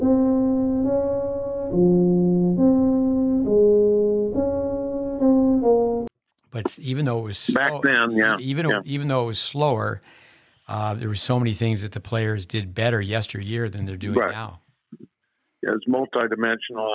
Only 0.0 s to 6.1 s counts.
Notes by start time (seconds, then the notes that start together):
0.00 C4
0.84 C#4
1.72 F3
2.57 C4
3.45 G#3
4.34 C#4
5.19 C4
5.62 A#3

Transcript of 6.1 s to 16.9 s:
but even though it was slow, back then, yeah, even yeah. even though it was slower, uh, there were so many things that the players did better yesteryear than they're doing right. now. Yeah, it's multidimensional.